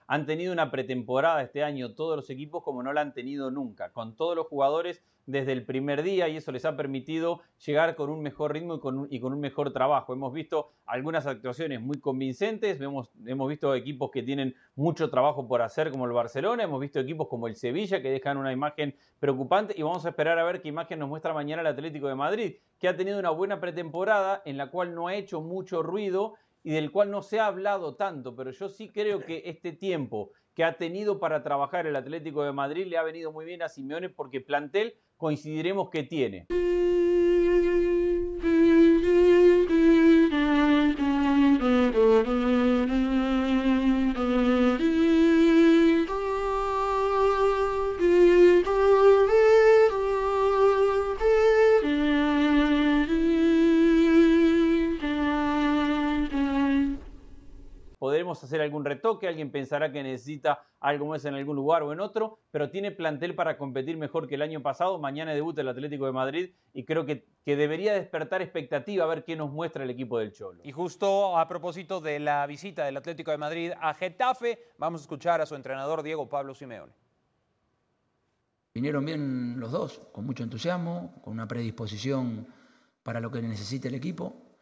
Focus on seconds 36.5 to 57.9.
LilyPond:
\new Staff \with { instrumentName = "viola" } { \time 4/4 \tempo 4 = 94 f'2. e'4 | f'4 e'4 d'4 cis'4 | b8 a8 b4 c'2 | b4 e'2 g'4~ |
g'2 f'4 g'4 | a'4 g'2 a'4 | d'2 e'2~ | e'4 d'2 cis'4 | }